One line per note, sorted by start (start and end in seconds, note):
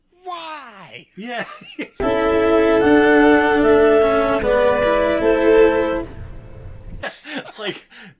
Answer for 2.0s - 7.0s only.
2.00 2.82 C#4
2.00 2.81 E4
2.00 4.41 A4
2.00 2.80 E5
2.80 4.01 D4
2.80 3.62 D4
2.80 3.60 F#5
3.62 4.40 A3
3.62 4.42 E5
4.01 4.41 C#4
4.40 5.20 G#3
4.40 4.82 B3
4.40 5.20 B4
4.40 5.21 D5
4.83 6.03 E4
5.20 6.01 A3
5.20 6.00 A4
5.20 6.01 C5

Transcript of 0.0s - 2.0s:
Why? Yeah,